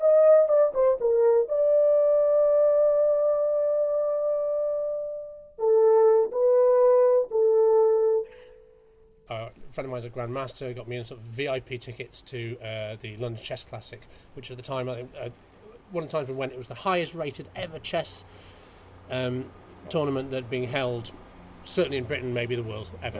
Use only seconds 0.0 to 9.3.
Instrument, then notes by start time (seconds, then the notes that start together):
horn
0.00 D#5
0.48 D5
0.74 C5
1.00 A#4
1.48 D5
5.58 A4
6.31 B4
7.30 A4